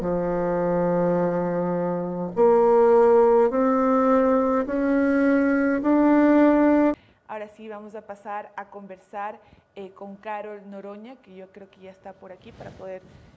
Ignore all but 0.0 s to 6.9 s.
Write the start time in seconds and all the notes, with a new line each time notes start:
0.00 F3
2.35 A#3
3.50 C4
4.66 C#4
5.82 D4